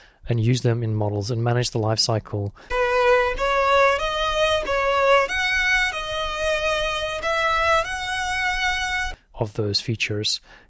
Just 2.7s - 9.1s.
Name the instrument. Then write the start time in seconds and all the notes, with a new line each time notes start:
violin
2.70 B4
3.37 C#5
3.98 D#5
4.65 C#5
5.28 F#5
5.92 D#5
7.22 E5
7.84 F#5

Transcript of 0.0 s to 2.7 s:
and use them in models and manage the lifecycle